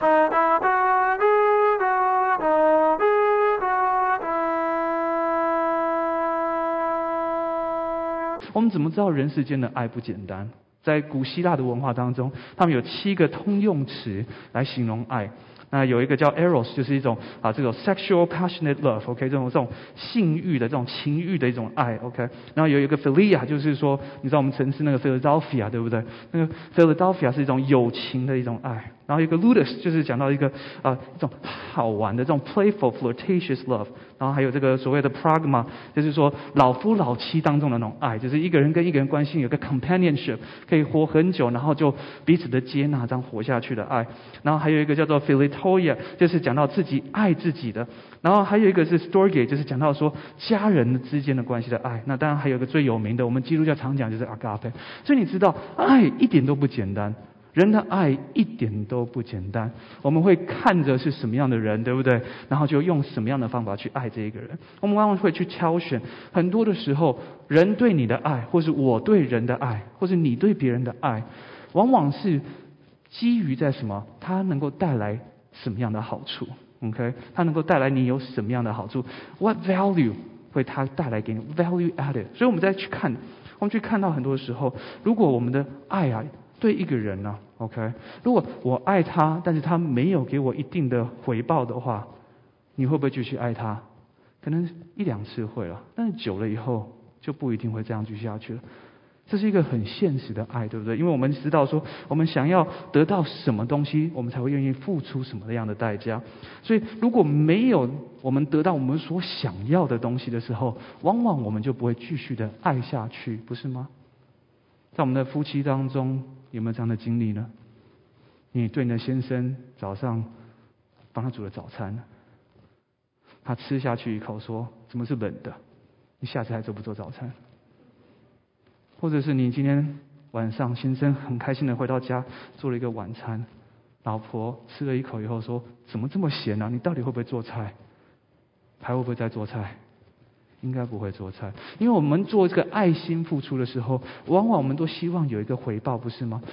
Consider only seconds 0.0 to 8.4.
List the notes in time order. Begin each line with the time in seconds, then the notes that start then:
0.01 D#4
0.31 E4
0.62 F#4
1.19 G#4
1.79 F#4
2.40 D#4
2.99 G#4
3.60 F#4
4.21 E4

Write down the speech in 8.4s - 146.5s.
我们怎么知道人世间的爱不简单？在古希腊的文化当中，他们有七个通用词来形容爱。那有一个叫 eros，就是一种啊这种 sexual passionate love，OK，这种这种 性欲的这种情欲的一种爱，OK。然后有一个 philia，就是说你知道我们城市那个 Philadelphia 对不对？那个 Philadelphia 是一种友情的一种爱。然后一个 ludus 就是讲到一个 啊一种 好玩的这种 playful flirtatious love，然后还有这个所谓的 pragma，就是说老夫老妻当中的那种爱，就是一个人跟一个人关系有个 companionship，可以活很久，然后就彼此的接纳这样活下去的爱。然后还有一个叫做 philitoia，就是讲到自己爱自己的。然后还有一个是 storge，就是讲到说家人之间的关系的爱。那当然还有个最有名的，我们基督教常讲就是 agape。所以你知道爱一点都不简单。人的爱一点都不简单，我们会看着是什么样的人，对不对？然后就用什么样的方法去爱这一个人。我们往往会去挑选，很多的时候，人对你的爱，或是我对人的爱，或是你对别人的爱，往往是基于在什么？它能够带来什么样的好处？OK？它能够带来你有什么样的好处？What value 会它带来给你？Value added。所以我们再去看，我们去看到很多时候，如果我们的爱啊。对一个人呢，OK，如果我爱他，但是他没有给我一定的回报的话，你会不会继续爱他？可能一两次会了，但是久了以后就不一定会这样继续下去了。这是一个很现实的爱，对不对？因为我们知道说，我们想要得到什么东西，我们才会愿意付出什么样的代价。所以，如果没有我们得到我们所想要的东西的时候，往往我们就不会继续的爱下去，不是吗？在我们的夫妻当中。有没有这样的经历呢？你对你的先生早上帮他煮了早餐，他吃下去一口说：“怎么是冷的？”你下次还做不做早餐？或者是你今天晚上先生很开心的回到家做了一个晚餐，老婆吃了一口以后说：“怎么这么咸呢？你到底会不会做菜？还会不会再做菜？”应该不会做菜，因为我们做这个爱心付出的时候，往往我们都希望有一个回报，不是吗？